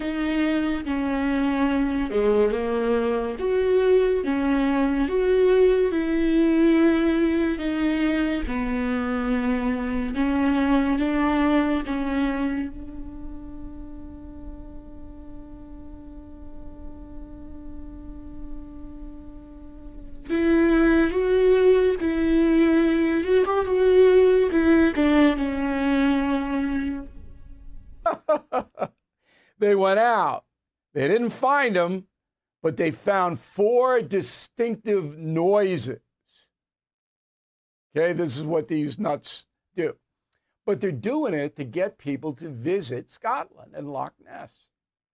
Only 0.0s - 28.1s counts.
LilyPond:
\new Staff \with { instrumentName = "viola" } { \time 4/4 \tempo 4 = 71 dis'4 cis'4. gis8 ais4 | fis'4 cis'4 fis'4 e'4~ | e'4 dis'4 b2 | cis'4 d'4 cis'4 d'4~ |
d'1~ | d'1 | e'4 fis'4 e'4. fis'16 g'16 | fis'4 e'8 d'8 cis'2 | }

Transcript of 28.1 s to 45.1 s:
they went out. They didn't find him, but they found four distinctive noises. Okay, this is what these nuts do. But they're doing it to get people to visit Scotland and Loch Ness.